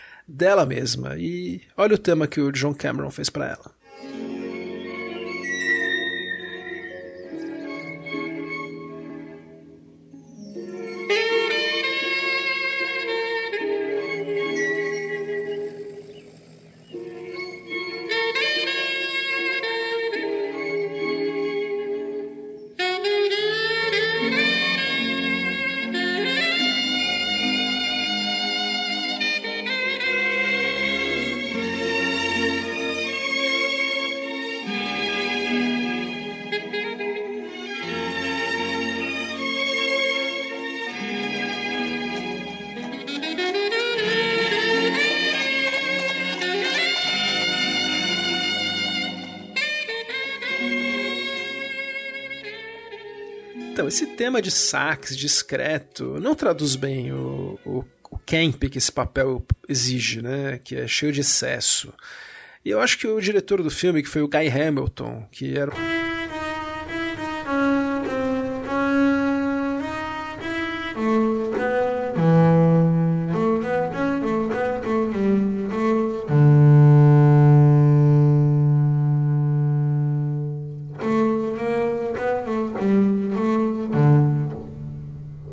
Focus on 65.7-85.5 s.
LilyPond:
\new Staff \with { instrumentName = "double bass" } { \time 4/4 \tempo 4 = 102 e'4 dis'4 e'8 dis'8 cis'4 | c'4 cis'2 dis'4 | e'4 a4 b4 e4~ | e4 a8 b8 cis'8 a8 b8 a8 |
g4 a4 d2~ | d1~ | d2 a4 ais4 | b8 a8 g4 a4 d4 | }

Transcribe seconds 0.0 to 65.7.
dela mesma. E olha o tema que o John Cameron fez para ela. Então, esse tema de sax discreto não traduz bem o, o, o camp que esse papel exige, né? Que é cheio de excesso. E eu acho que o diretor do filme, que foi o Guy Hamilton, que era